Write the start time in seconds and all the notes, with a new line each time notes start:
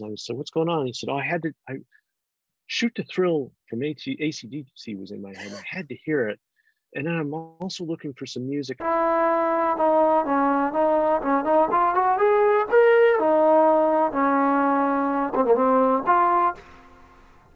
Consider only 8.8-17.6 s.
8.80 E4
9.77 D#4
10.25 C#4
10.72 D#4
11.21 C#4
11.44 D#4
11.71 F4
11.95 F#4
12.18 G#4
12.71 A#4
13.19 D#4
14.12 C#4
15.34 C4
15.44 A#3
15.55 C4
16.06 F4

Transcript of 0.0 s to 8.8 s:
I said, what's going on? He said, oh, I had to, I Shoot to Thrill from ACDC was in my head. I had to hear it and then I'm also looking for some music.